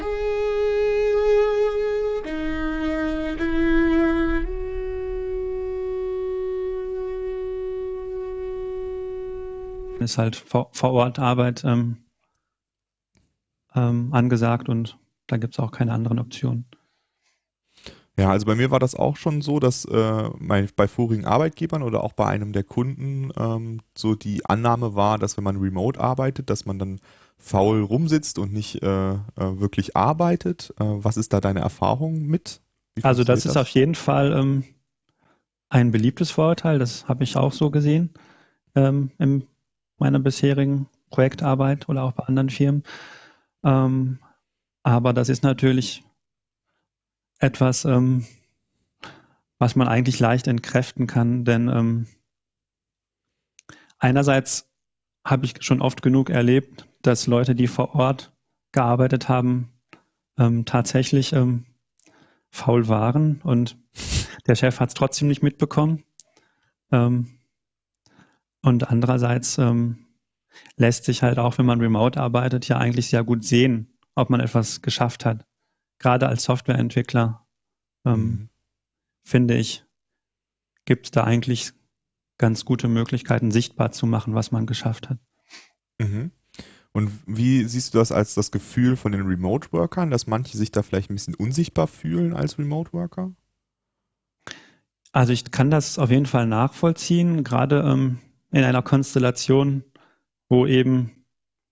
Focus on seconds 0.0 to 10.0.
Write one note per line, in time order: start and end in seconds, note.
0.00 2.22 G#4
2.25 3.36 D#4
3.38 4.44 E4
4.44 10.00 F#4